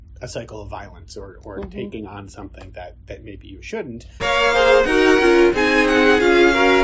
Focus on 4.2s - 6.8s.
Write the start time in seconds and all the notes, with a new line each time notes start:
4.20 A#3 A#4 C#5 F5
4.53 G#4 C5
4.82 D#4 F#4 A#4 F#5
5.19 C#4 F4
5.53 C4 D#4 G#4 G#5
5.87 F#5
6.20 C#4 F4 F5
6.53 F#4 A#4